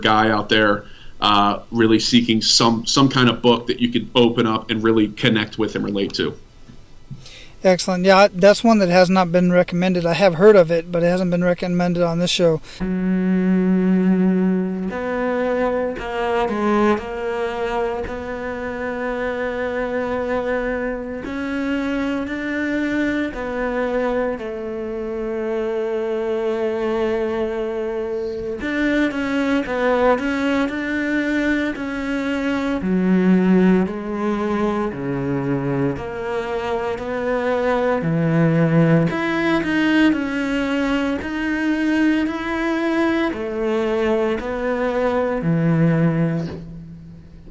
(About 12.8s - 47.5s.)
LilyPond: \new Staff \with { instrumentName = "cello" } { \time 4/4 \tempo 4 = 57 fis2 b4 ais8 gis8 | ais4 b2. | cis'4 d'4 b4 a4~ | a2. d'8 cis'8 |
b8 cis'8 d'4 cis'4 fis4 | gis4 cis4 ais4 b4 | e4 e'8 dis'8 cis'4 dis'4 | e'4 a4 b4 e4 | }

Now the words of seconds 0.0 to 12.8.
guy out there. Uh, really seeking some some kind of book that you can open up and really connect with and relate to. Excellent. Yeah, that's one that has not been recommended. I have heard of it, but it hasn't been recommended on this show.